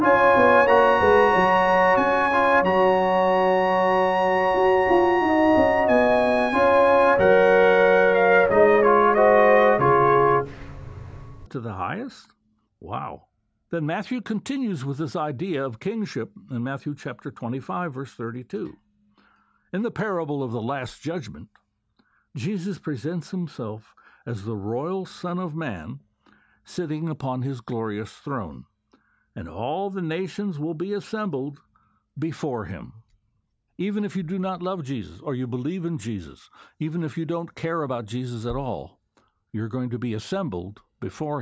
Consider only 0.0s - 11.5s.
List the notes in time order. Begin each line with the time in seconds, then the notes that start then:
0.00 C#4 F4 C#5 G#5
0.36 B3
0.66 A#3 F#4 A#5
0.99 G#3 B4
1.31 F#3 C#5
1.96 C#4 G#5
2.32 F4
2.62 F#3 F#4 A#5
4.54 F#4
4.89 F4
5.21 D#4 D#5
5.56 C#4
5.87 B3 G#5
6.52 C#4 F4 C#5
7.18 F#3 A#4 F#5
8.14 F5
8.50 G#3 D#4 D#5
8.82 F4 C#5
9.14 F#4 C5 D#5
9.78 C#3 F4 G#4 C#5